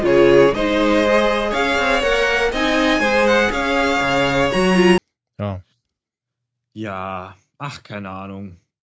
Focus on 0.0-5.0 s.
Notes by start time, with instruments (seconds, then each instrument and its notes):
0.00 cello C#3, viola F4, violin G#4 C#5
0.53 cello G#3, viola D#4, violin C5 D#5
1.04 viola G#4
1.49 cello C#4, violin C#5 F5
1.78 cello C4
2.02 cello A#3, viola A#4, violin F#5
2.51 cello C4, viola D#4, violin D#5 G#5
2.99 cello G#3, viola G#4, violin C5
3.26 violin F#5
3.51 cello C#4, violin C#5 F5
4.00 cello C#3
4.51 cello F#3, viola F#4, violin A#5
4.74 viola F4